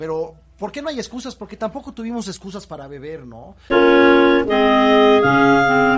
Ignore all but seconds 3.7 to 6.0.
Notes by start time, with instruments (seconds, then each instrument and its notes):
3.70 tuba A#3, clarinet C#4 F4 C#5
4.45 tuba G#3, clarinet C4 G#4 D#5
5.21 tuba C#3, clarinet C#4 F5
5.66 clarinet C4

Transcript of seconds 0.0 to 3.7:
Pero, ¿por qué no hay excusas? Porque tampoco tuvimos excusas para beber, ¿no?